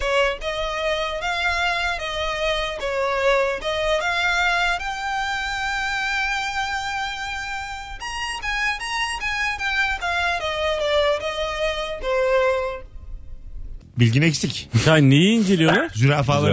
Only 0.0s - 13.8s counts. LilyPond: \new Staff \with { instrumentName = "violin" } { \time 4/4 \tempo 4 = 150 cis''4 dis''2 f''4~ | f''4 dis''2 cis''4~ | cis''4 dis''4 f''2 | g''1~ |
g''1 | ais''4 gis''4 ais''4 gis''4 | g''4 f''4 dis''4 d''4 | dis''2 c''2 | }